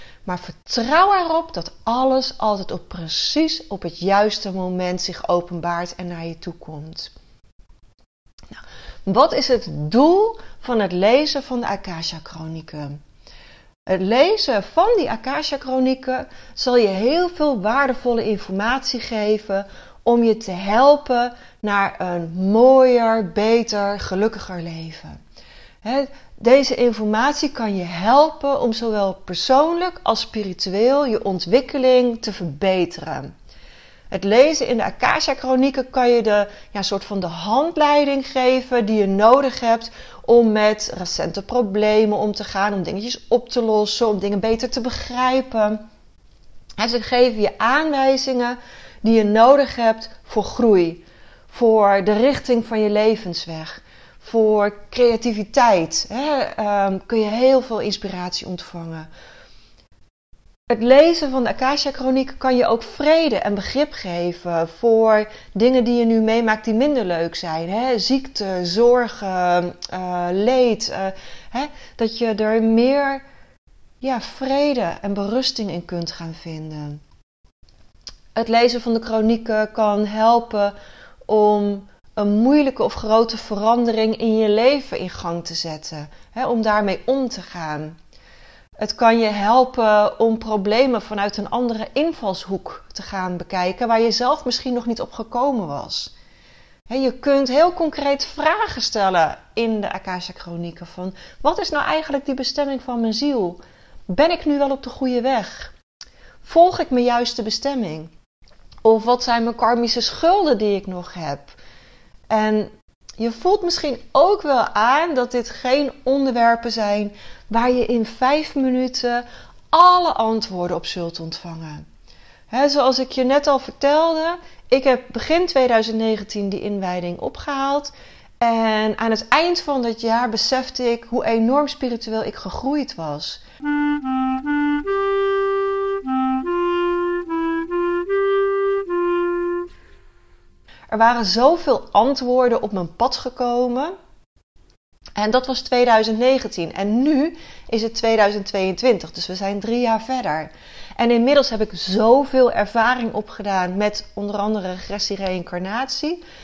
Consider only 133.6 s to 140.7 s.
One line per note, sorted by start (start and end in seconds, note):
133.60 134.00 D4
134.00 134.40 C4
134.42 134.82 D4
134.83 136.02 G4
136.02 136.43 C4
136.43 137.24 F4
137.25 137.66 E4
137.67 138.05 F4
138.05 138.85 G4
138.85 139.66 F4